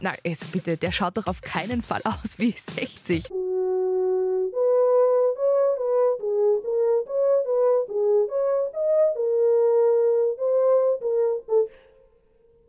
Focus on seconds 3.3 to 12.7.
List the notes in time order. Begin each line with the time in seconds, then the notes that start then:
3.30 F#4
4.52 B4
5.36 C#5
5.77 B4
6.19 G#4
6.64 A#4
7.06 C#5
7.45 B4
7.88 G#4
8.28 C#5
8.73 D#5
9.15 A#4
10.37 C5
11.01 A#4
11.48 A4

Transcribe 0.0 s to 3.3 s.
Nein, also bitte, der schaut doch auf keinen Fall aus wie 60.